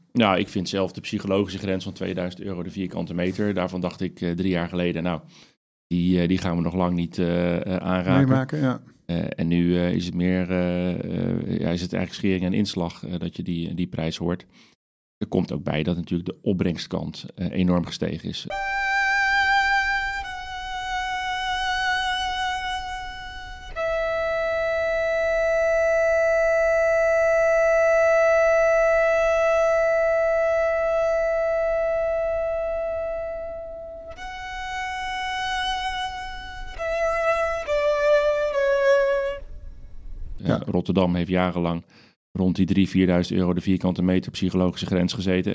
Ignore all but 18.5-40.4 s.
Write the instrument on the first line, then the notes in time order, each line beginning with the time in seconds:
violin
18.50 G5
20.23 F#5
23.75 E5
34.15 F#5
36.78 E5
37.66 D5
38.52 C#5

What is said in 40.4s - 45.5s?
Ja. Rotterdam heeft jarenlang rond die 3.000, 4.000 euro de vierkante meter psychologische grens gezeten.